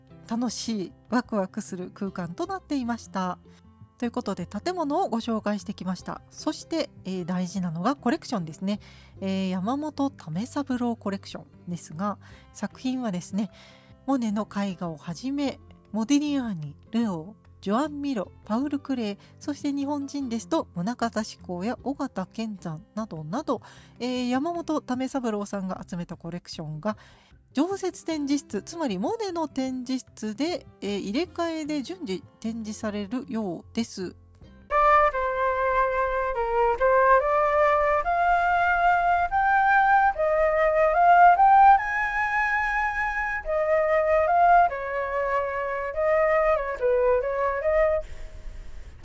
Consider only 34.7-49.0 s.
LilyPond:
\new Staff \with { instrumentName = "flute" } { \time 4/4 \tempo 4 = 144 d''4 c''2. | ais'4 c''4 d''2 | f''2. g''4~ | g''4 dis''2 f''4 |
g''4 gis''2.~ | gis''4 dis''2 f''4 | cis''2. dis''4~ | dis''8 cis''8 b'4 cis''4 dis''4 | }